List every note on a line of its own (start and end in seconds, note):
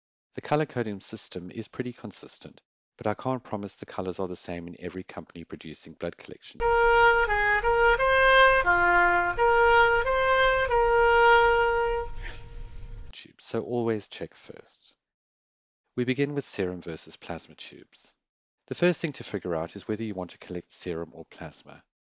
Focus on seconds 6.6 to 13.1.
6.60 7.27 A#4
7.27 7.62 G#4
7.62 7.97 A#4
7.98 8.64 C5
8.64 9.33 F4
9.37 10.04 A#4
10.04 10.68 C5
10.68 12.06 A#4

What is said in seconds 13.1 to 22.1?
tubes, so always check first. We begin with serum versus plasma tubes. The first thing to figure out is whether you want to collect serum or plasma.